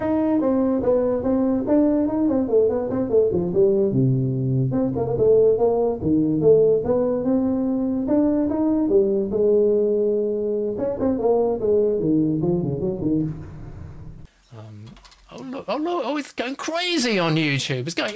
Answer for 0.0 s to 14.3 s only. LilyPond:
\new Staff \with { instrumentName = "tuba" } { \time 4/4 \tempo 4 = 145 dis'4 c'4 b4 c'4 | d'4 dis'8 c'8 a8 b8 c'8 a8 | f8 g4 c2 c'8 | ais8 a4 ais4 dis4 a8~ |
a8 b4 c'2 d'8~ | d'8 dis'4 g4 gis4.~ | gis2 cis'8 c'8 ais4 | gis4 dis4 f8 cis8 fis8 dis8 | }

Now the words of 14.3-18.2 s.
Um, oh look! Oh look! Oh, it's going crazy on YouTube. It's going.